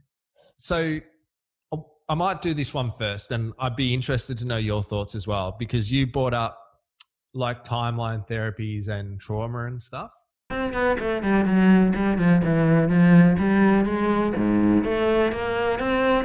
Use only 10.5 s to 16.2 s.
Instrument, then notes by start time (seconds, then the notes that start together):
cello
10.50 C4
10.73 B3
10.99 A3
11.22 G3
11.45 F#3
11.95 G3
12.18 F3
12.44 E3
12.88 F3
13.38 G3
13.85 G#3
14.36 G#2
14.84 A3
15.32 A#3
15.79 C4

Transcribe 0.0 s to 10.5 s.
so I might do this one first, and I'd be interested to know your thoughts as well because you brought up like timeline therapies and trauma and stuff.